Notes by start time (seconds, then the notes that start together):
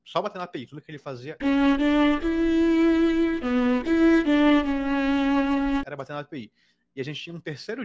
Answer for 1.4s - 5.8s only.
1.41 C#4
1.78 D4
2.21 E4
3.42 B3
3.86 E4
4.25 D4
4.64 C#4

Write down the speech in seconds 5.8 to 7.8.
era bater na API. E a gente tinha um terceiro